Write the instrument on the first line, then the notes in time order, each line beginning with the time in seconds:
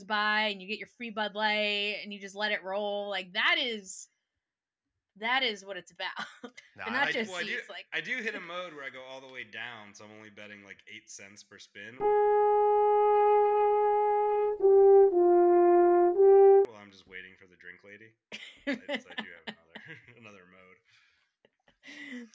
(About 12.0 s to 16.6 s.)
horn
12.00 G#4
14.60 G4
15.11 F4
16.14 G4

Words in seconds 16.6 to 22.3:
while I'm just waiting for the drink lady. So I, so I do have another another mode.